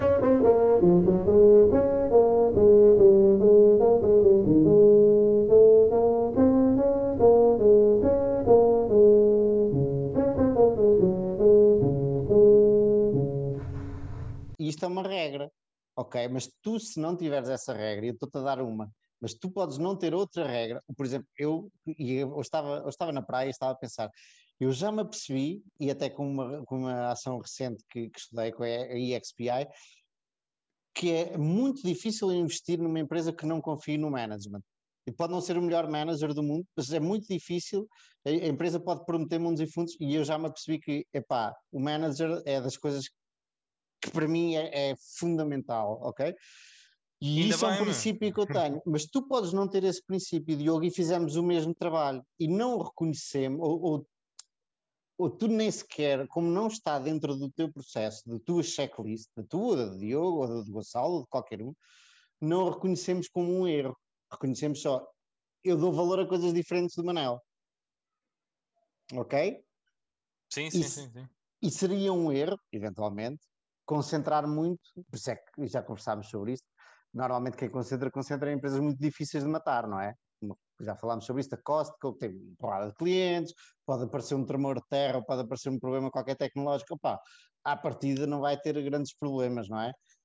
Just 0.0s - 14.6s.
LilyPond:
\new Staff \with { instrumentName = "tuba" } { \time 4/4 \tempo 4 = 142 cis'8 c'8 ais4 f8 fis8 gis4 | cis'4 ais4 gis4 g4 | gis4 ais8 gis8 g8 dis8 gis4~ | gis4 a4 ais4 c'4 |
cis'4 ais4 gis4 cis'4 | ais4 gis2 cis4 | cis'8 c'8 ais8 gis8 fis4 gis4 | cis4 gis2 cis4 | }